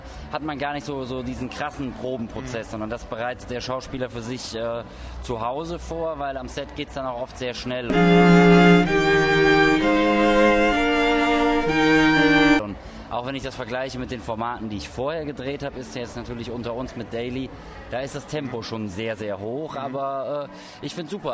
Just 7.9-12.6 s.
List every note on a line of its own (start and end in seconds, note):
7.90 8.85 F3
7.90 8.86 D4
7.90 8.84 G#4
7.90 8.85 F5
8.85 9.78 D#3
8.85 10.71 D#4
8.85 9.79 G4
8.85 9.79 G5
9.79 10.74 G#3
9.79 10.73 C5
9.79 11.68 F5
10.71 11.66 A#3
10.71 11.64 D4
10.71 12.59 A#4
11.66 12.59 D#3
11.66 12.15 D#4
11.66 12.59 G5
12.15 12.59 D4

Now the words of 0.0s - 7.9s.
hat man gar nicht so, so diesen krassen Probenprozess, sondern das bereitet der Schauspieler für sich äh, zu Hause vor, weil am Set geht's dann auch oft sehr schnell.